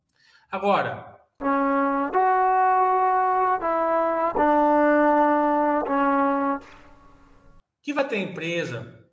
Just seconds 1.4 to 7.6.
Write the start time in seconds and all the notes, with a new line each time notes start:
1.40 C#4
2.12 F#4
3.61 E4
4.37 D4
5.86 C#4